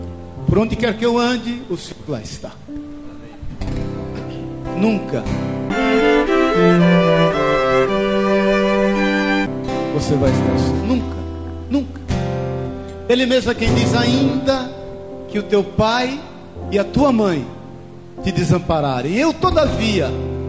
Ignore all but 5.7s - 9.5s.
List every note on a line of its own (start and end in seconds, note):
5.70 5.99 A3
5.70 6.00 C4
5.70 6.26 A4
5.70 6.24 F5
6.00 6.27 B3
6.00 6.26 D4
6.26 6.54 C4
6.26 6.53 E4
6.26 6.49 G4
6.26 6.79 E5
6.49 7.04 F3
6.49 6.76 A4
6.55 6.82 F4
6.79 8.94 G4
6.79 7.34 B4
6.79 7.32 D5
7.04 7.31 E3
7.32 7.59 D3
7.32 7.87 C5
7.32 7.86 E5
7.60 7.86 C3
7.87 9.46 G3
7.87 9.46 B4
7.87 8.94 D5
8.94 9.46 D4
8.94 9.46 G5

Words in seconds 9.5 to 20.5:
você vai estar só. Nunca, nunca. Ele mesmo é quem diz ainda que o teu pai e a tua mãe te desampararem. Eu, todavia,